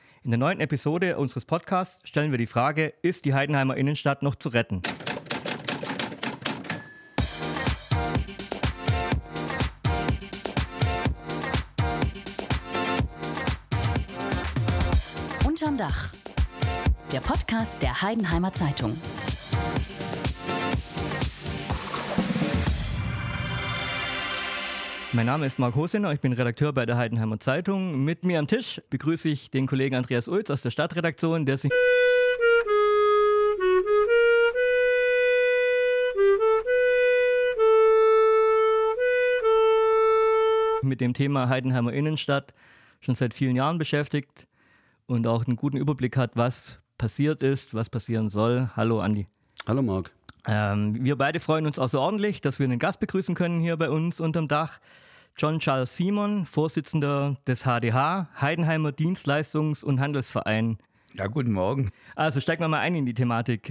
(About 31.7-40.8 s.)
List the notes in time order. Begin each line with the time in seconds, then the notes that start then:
31.70 B4
32.39 A#4
32.65 G#4
33.57 F#4
33.83 G#4
34.06 A#4
34.53 B4
36.15 G4
36.37 A4
36.65 B4
37.56 A4
38.96 B4
39.41 A4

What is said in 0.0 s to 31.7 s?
In der neunten Episode unseres Podcasts stellen wir die Frage, ist die Heidenheimer Innenstadt noch zu retten? Unterm Dach. Der Podcast der Heidenheimer Zeitung. Mein Name ist Marc Hosener, ich bin Redakteur bei der Heidenheimer Zeitung. Mit mir am Tisch begrüße ich den Kollegen Andreas Ulz aus der Stadtredaktion, der sich